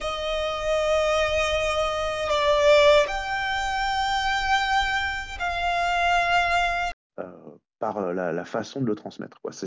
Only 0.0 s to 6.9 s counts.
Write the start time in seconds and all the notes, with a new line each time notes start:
0.00 D#5
2.29 D5
3.07 G5
5.39 F5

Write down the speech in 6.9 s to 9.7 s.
euh, par euh, la, façon de le transmettre.